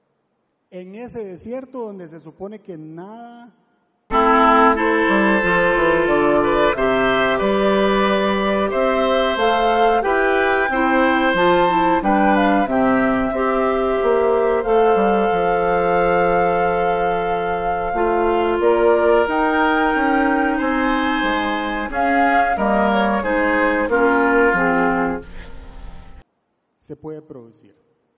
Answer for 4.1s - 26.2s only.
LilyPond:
<<
  \new Staff \with { instrumentName = "flute" } { \time 4/4 \tempo 4 = 91 a'4 c''2 d''4 | e''4 d''2 e''4 | f''4 g''2 a''4 | g''8 f''8 e''2. |
f''1~ | f''2 d''4 g''4~ | g''4 gis''2 f''4 | dis''8 cis''8 c''4 ais'4 gis'4 | }
  \new Staff \with { instrumentName = "oboe" } { \time 4/4 e'4 a'2~ a'8 b'8 | c''4 b'2 c''4~ | c''4 b'4 c''2 | b'4 g'4 c''2~ |
c''1~ | c''2 ais'2~ | ais'4 c''2 gis'4 | ais'4 gis'4 f'2 | }
  \new Staff \with { instrumentName = "clarinet" } { \time 4/4 c'4 e'4 f'2 | g'1 | a'4 g'4 e'4 f'8 e'8 | d'4 c'4 g'2 |
a'1~ | a'4 f'2 dis'4~ | dis'2. cis'4 | ais4 dis'4 cis'4 c'4 | }
  \new Staff \with { instrumentName = "bassoon" } { \time 4/4 a4. g8 f8 e8 d4 | c4 g2 c'4 | a4 e'4 c'4 f4 | g4 c4 c'4 ais4 |
a8 g8 f2.~ | f4 a4 ais4 dis'4 | cis'4 c'4 gis4 cis'4 | g4 gis4 ais4 f4 | }
>>